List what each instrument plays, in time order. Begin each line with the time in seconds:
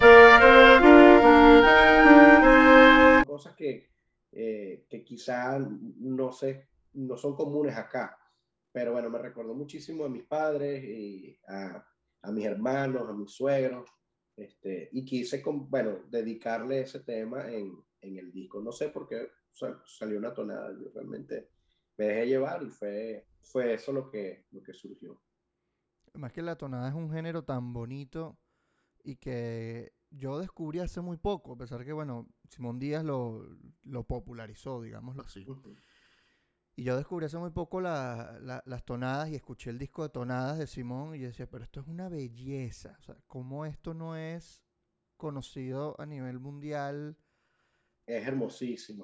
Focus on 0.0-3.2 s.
0.00 bassoon A#3, clarinet A#4, oboe D5, flute F5
0.40 bassoon C4, oboe C5
0.79 bassoon D4, clarinet F4, oboe A#4
1.21 bassoon A#3, clarinet D4
1.62 clarinet D#4, bassoon D#4, flute G5
2.04 bassoon D4
2.41 bassoon C4, oboe C5, flute G#5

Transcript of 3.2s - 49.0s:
cosas que, eh, que quizá no, sé, no son comunes acá, pero bueno, me recordó muchísimo a mis padres y a, a mis hermanos, a mis suegros, este, y quise, con, bueno, dedicarle ese tema en, en, el disco. No sé por qué salió una tonada, yo realmente me dejé llevar y fue, fue eso lo que, lo que surgió. Más que la tonada es un género tan bonito y que yo descubrí hace muy poco, a pesar que, bueno, Simón Díaz lo, lo popularizó, digámoslo así. Y yo descubrí hace muy poco las tonadas y escuché el disco de tonadas de Simón y decía, pero esto es una belleza. O sea, ¿cómo esto no es conocido a nivel mundial? Es hermosísimo,